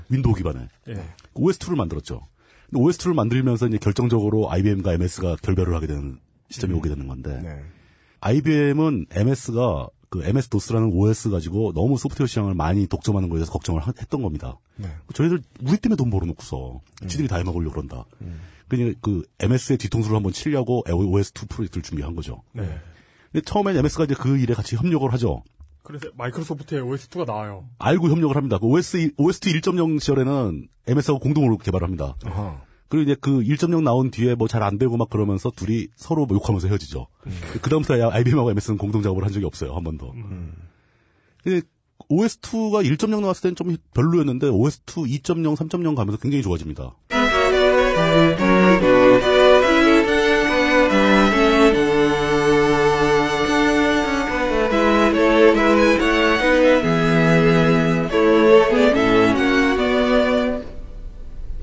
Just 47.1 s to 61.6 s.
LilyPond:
<<
  \new Staff \with { instrumentName = "violin" } { \time 4/4 \tempo 4 = 142 e''4 d''8 cis''8 d''4 cis''4 | b'4 d''4 e''4 fis''4~ | fis''4 e''2 fis''4~ | fis''1~ |
fis''2 e''4 cis''4 | e''8 gis''8 fis''4. e''4.~ | e''2 cis''4. d''8 | e''4 fis''4 d''2 | }
  \new Staff \with { instrumentName = "violin" } { \time 4/4 b'8 cis''8 b'2 ais'4 | fis'4 b'4. a'4. | b'2 a'2~ | a'1~ |
a'4 b'2 a'4 | b'4 cis''4 b'4 gis'4~ | gis'2 e'4 a'8 gis'8 | a'4 fis'2. | }
  \new Staff \with { instrumentName = "viola" } { \time 4/4 b8 fis'4. g'8 e'8 cis'8 d'16 e'16 | d'4 fis'4 e'4 d'4~ | d'2 cis'4 d'4~ | d'1~ |
d'2 e'2~ | e'2 dis'4 b4~ | b2 a4. b8 | cis'2 b2 | }
  \new Staff \with { instrumentName = "cello" } { \time 4/4 gis8 ais8 b4 e4 fis4 | b,4 b4 cis'4 d'4 | b4 g4 a4 d4~ | d2. d'4~ |
d'8 cis'8 b8 a8 gis4 a4 | gis4 a4 b4 e4~ | e2 a2 | a,4 ais4 b2 | }
>>